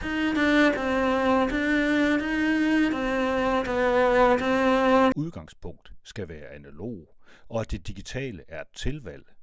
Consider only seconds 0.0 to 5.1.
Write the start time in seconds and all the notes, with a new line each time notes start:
0.02 D#4
0.35 D4
0.75 C4
1.50 D4
2.20 D#4
2.92 C4
3.66 B3
4.39 C4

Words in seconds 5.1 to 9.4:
udgangspunkt skal være analog, og at det digitale er et tilvalg,